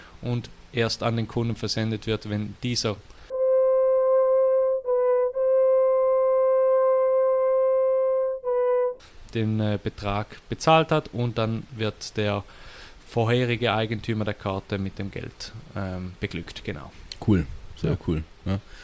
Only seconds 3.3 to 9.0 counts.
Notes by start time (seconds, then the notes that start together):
3.30 C5
4.84 B4
5.33 C5
8.43 B4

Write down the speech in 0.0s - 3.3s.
und erst an den Kunden versendet wird, wenn dieser